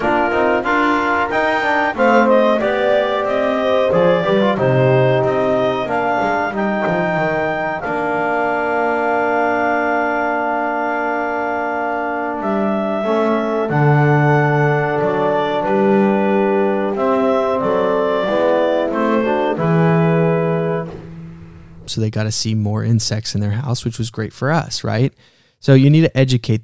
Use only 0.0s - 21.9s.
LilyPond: <<
  \new Staff \with { instrumentName = "clarinet" } { \time 4/4 \tempo 4 = 92 ais'4 f''4 g''4 f''8 dis''8 | d''4 dis''4 d''4 c''4 | dis''4 f''4 g''2 | f''1~ |
f''2. e''4~ | e''4 fis''2 d''4 | b'2 e''4 d''4~ | d''4 c''4 b'2 | }
  \new Staff \with { instrumentName = "horn" } { \time 4/4 f'4 ais'2 c''4 | d''4. c''4 b'8 g'4~ | g'4 ais'2.~ | ais'1~ |
ais'1 | a'1 | g'2. a'4 | e'4. fis'8 gis'2 | }
  \new Staff \with { instrumentName = "trombone" } { \time 4/4 d'8 dis'8 f'4 dis'8 d'8 c'4 | g'2 gis'8 g'16 f'16 dis'4~ | dis'4 d'4 dis'2 | d'1~ |
d'1 | cis'4 d'2.~ | d'2 c'2 | b4 c'8 d'8 e'2 | }
  \new Staff \with { instrumentName = "double bass" } { \time 4/4 ais8 c'8 d'4 dis'4 a4 | b4 c'4 f8 g8 c4 | c'4 ais8 gis8 g8 f8 dis4 | ais1~ |
ais2. g4 | a4 d2 fis4 | g2 c'4 fis4 | gis4 a4 e2 | }
>>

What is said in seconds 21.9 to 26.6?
so they got to see more insects in their house which was great for us right? So you need to educate